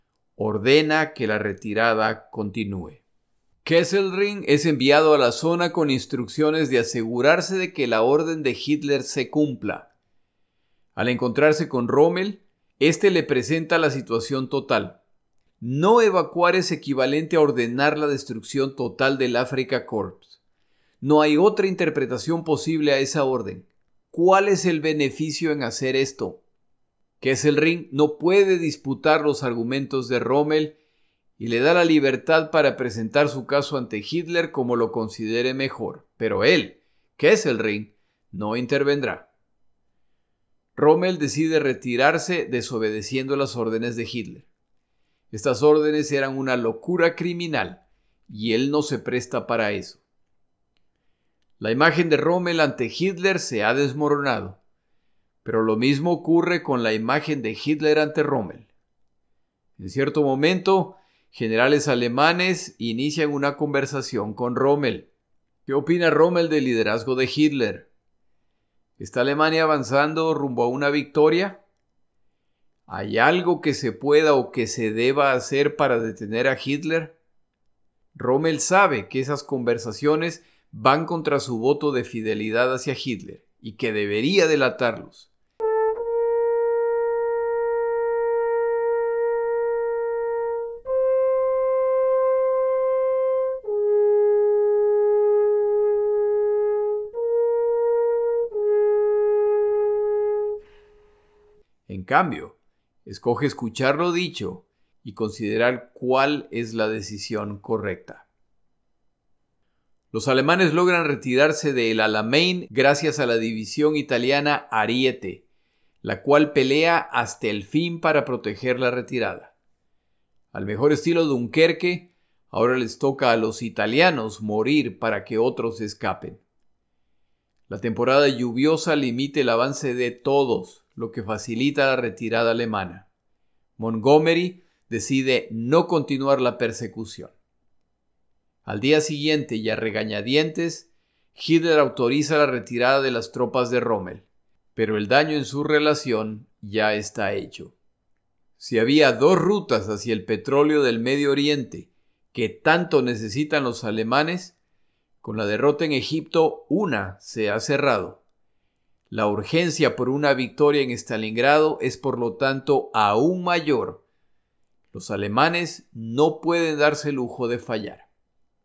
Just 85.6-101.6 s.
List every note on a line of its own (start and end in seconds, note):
85.60 85.95 A4
85.96 90.84 A#4
90.85 93.64 C5
93.64 97.12 G#4
97.13 98.51 A#4
98.51 100.60 G#4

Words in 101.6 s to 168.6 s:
En cambio, escoge escuchar lo dicho y considerar cuál es la decisión correcta. Los alemanes logran retirarse de El Alamein gracias a la división italiana Ariete, la cual pelea hasta el fin para proteger la retirada. Al mejor estilo Dunkerque, ahora les toca a los italianos morir para que otros escapen. La temporada lluviosa limita el avance de todos, lo que facilita la retirada alemana. Montgomery decide no continuar la persecución. Al día siguiente y a regañadientes, Hitler autoriza la retirada de las tropas de Rommel, pero el daño en su relación ya está hecho. Si había dos rutas hacia el petróleo del Medio Oriente que tanto necesitan los alemanes, con la derrota en Egipto una se ha cerrado. La urgencia por una victoria en Stalingrado es por lo tanto aún mayor los alemanes no pueden darse el lujo de fallar.